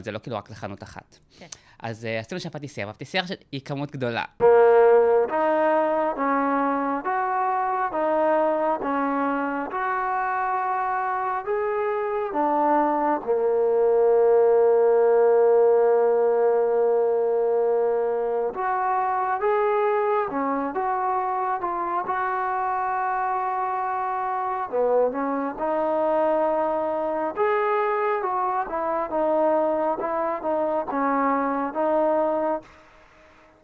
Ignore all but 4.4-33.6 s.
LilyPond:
\new Staff \with { instrumentName = "trombone" } { \time 4/4 \tempo 4 = 68 ais4 dis'4 cis'4 fis'4 | dis'4 cis'4 fis'2 | gis'4 d'4 ais2~ | ais1 |
fis'4 gis'4 cis'8 fis'4 f'8 | fis'2. b8 cis'8 | dis'2 gis'4 fis'8 e'8 | dis'4 e'8 dis'8 cis'4 dis'4 | }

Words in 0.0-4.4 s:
זה לא כאילו רק לחנות אחת. כן. אז uh, עשינו שם פטיסייר, והפטיסייר היא כמות גדולה,